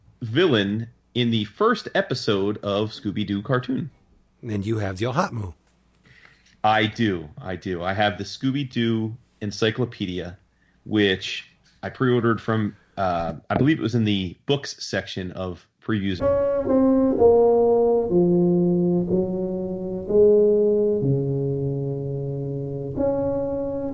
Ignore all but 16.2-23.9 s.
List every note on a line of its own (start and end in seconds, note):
16.20 16.67 C#4
16.67 17.15 C4
17.18 18.09 A#3
18.09 19.06 F3
19.10 20.07 F#3
20.08 21.01 G#3
21.01 22.95 C#3
22.96 23.93 C#4